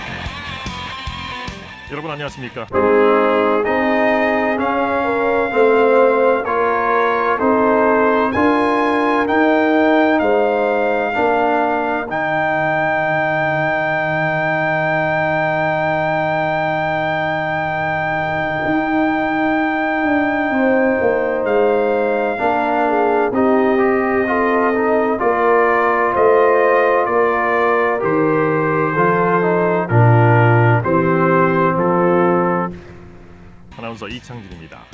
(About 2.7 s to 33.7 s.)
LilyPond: <<
  \new Staff \with { instrumentName = "trumpet" } { \time 4/4 \tempo 4 = 64 gis'4 dis''4 f''2 | cis''4 c''4 gis''4 g''4 | f''2 g''2~ | g''1~ |
g''1 | f''2 dis''2 | d''4 dis''4 d''4 c''4~ | c''4 ais'4 c''4 a'4 | }
  \new Staff \with { instrumentName = "horn" } { \time 4/4 dis'4 gis'4. ais'8 c''4 | ais'4 a'4 ais'2 | c''4 ais'2.~ | ais'1~ |
ais'2. c''4~ | c''4 ais'8 gis'8 g'4 a'4 | ais'4 c''4 ais'2 | a'4 f'4 g'4 f'4 | }
  \new Staff \with { instrumentName = "trombone" } { \time 4/4 c'4 dis'4 cis'4 c'4 | f'4 dis'4 f'4 dis'4~ | dis'4 d'4 dis'2~ | dis'1~ |
dis'1~ | dis'4 d'4 dis'8 g'8 f'8 dis'8 | f'2. g'4 | f'8 dis'8 d'4 c'2 | }
  \new Staff \with { instrumentName = "tuba" } { \time 4/4 gis4 c'4 cis'4 a4 | ais4 c'4 d'4 dis'4 | gis4 ais4 dis2~ | dis1~ |
dis4 dis'4. d'8 c'8 ais8 | gis4 ais4 c'2 | ais4 a4 ais4 dis4 | f4 ais,4 e4 f4 | }
>>